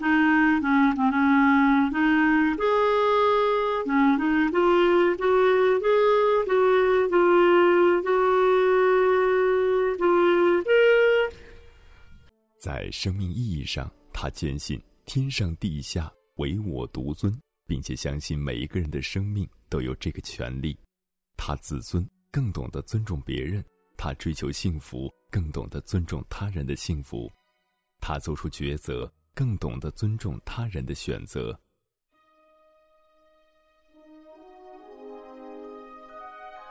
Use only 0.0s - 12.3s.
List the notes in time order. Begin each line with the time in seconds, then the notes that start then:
0.00 D#4
0.61 C#4
0.95 C4
1.10 C#4
1.91 D#4
2.57 G#4
3.85 C#4
4.18 D#4
4.51 F4
5.18 F#4
5.80 G#4
6.46 F#4
7.09 F4
8.03 F#4
9.98 F4
10.65 A#4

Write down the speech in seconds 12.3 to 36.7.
在生命意义上，他坚信天上地下。唯我独尊，并且相信每一个人的生命都有这个权利。他自尊，更懂得尊重别人；他追求幸福，更懂得尊重他人的幸福；他做出抉择，更懂得尊重他人的选择。